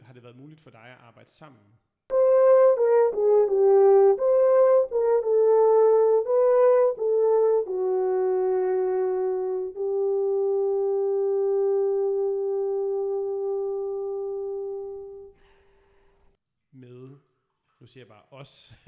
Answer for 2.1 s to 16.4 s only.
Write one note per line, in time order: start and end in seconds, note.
2.10 2.77 C5
2.77 3.12 A#4
3.13 3.47 G#4
3.47 4.17 G4
4.17 4.87 C5
4.91 5.22 A#4
5.22 6.25 A4
6.25 6.95 B4
6.97 7.66 A4
7.66 9.75 F#4
9.75 15.33 G4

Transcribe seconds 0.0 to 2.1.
har det været muligt for dig at arbejde sammen